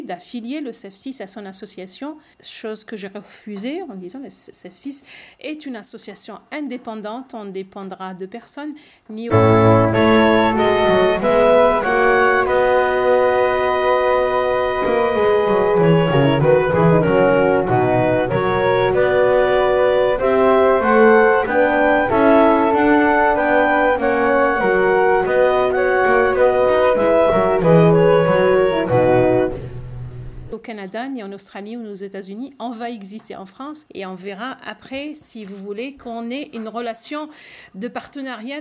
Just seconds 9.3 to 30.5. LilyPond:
<<
  \new Staff \with { instrumentName = "clarinet" } { \time 4/4 \tempo 4 = 95 a'4 cis''4 dis''4 e''4 | fis''4 dis''2.~ | dis''2~ dis''16 cis''4 b'8 gis'16~ | gis'16 ais'4 b'4 cis''4 d''8.~ |
d''4~ d''16 e''4 fis''4 g''8.~ | g''16 e''4 fis''4 g''4 fis''8.~ | fis''4~ fis''16 dis''8. fis''4 dis''4 | e''4 dis''8 cis''4. b'4 | }
  \new Staff \with { instrumentName = "flute" } { \time 4/4 e'4 a'2 b'4 | cis''4 b'2.~ | b'2~ b'8. ais'8 b'8.~ | b'16 fis'2 ais'4 b'8.~ |
b'4~ b'16 c''2 b'8.~ | b'16 a'2 b'4 cis''8.~ | cis''16 ais'4 b'8. cis''4 b'4~ | b'8 ais'8 b'4. ais'8 fis'4 | }
  \new Staff \with { instrumentName = "horn" } { \time 4/4 cis'4 e'4 fis'4 b4 | fis'1~ | fis'4~ fis'16 gis'4. fis'16 e'16 fis'8 e'16 | dis'16 cis'4 dis'4 fis'4.~ fis'16~ |
fis'4~ fis'16 g'4 a'4 d'8.~ | d'16 e'4 d'2 cis'8.~ | cis'16 fis'2.~ fis'8. | e'8 fis'8 gis'4 fis'8. e'16 dis'4 | }
  \new Staff \with { instrumentName = "double bass" } { \time 4/4 a,4 a4 gis8 fis8 gis4 | ais4 b2.~ | b8. ais8 gis8 fis8 e8 cis8 dis8 e16~ | e16 fis4 b,4 fis4 b8.~ |
b4~ b16 c'4 a4 b8.~ | b16 cis'4 d'4 b4 ais8.~ | ais16 fis4 b4~ b16 ais8 b8 dis'8 | gis8 fis8 e4 fis4 b,4 | }
>>